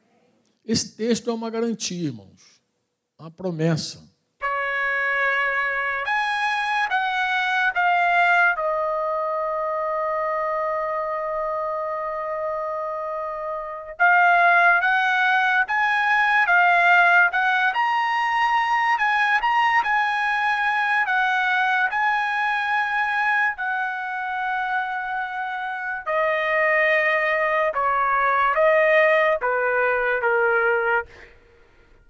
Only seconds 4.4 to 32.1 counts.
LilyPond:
\new Staff \with { instrumentName = "trumpet" } { \time 4/4 \tempo 4 = 72 cis''2 gis''4 fis''4 | f''4 dis''2.~ | dis''2.~ dis''8 f''8~ | f''8 fis''4 gis''4 f''4 fis''8 |
ais''4. gis''8 ais''8 gis''4. | fis''4 gis''2 fis''4~ | fis''2 dis''2 | cis''4 dis''4 b'4 ais'4 | }